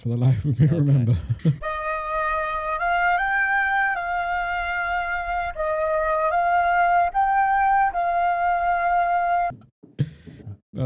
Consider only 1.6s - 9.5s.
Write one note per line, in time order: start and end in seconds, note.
1.61 2.79 D#5
2.79 3.17 F5
3.17 3.95 G5
3.95 5.53 F5
5.55 6.30 D#5
6.30 7.09 F5
7.13 7.92 G5
7.92 9.50 F5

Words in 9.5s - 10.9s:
that